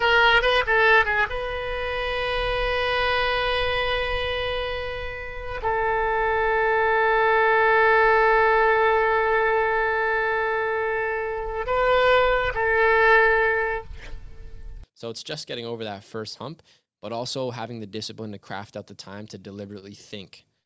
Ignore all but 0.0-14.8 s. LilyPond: \new Staff \with { instrumentName = "oboe" } { \time 4/4 \tempo 4 = 139 ais'4 b'8 a'4 gis'8 b'4~ | b'1~ | b'1~ | b'4 a'2.~ |
a'1~ | a'1~ | a'2. b'4~ | b'4 a'2. | }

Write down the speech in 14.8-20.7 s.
So it's just getting over that first hump, but also having the discipline to craft out the time to deliberately think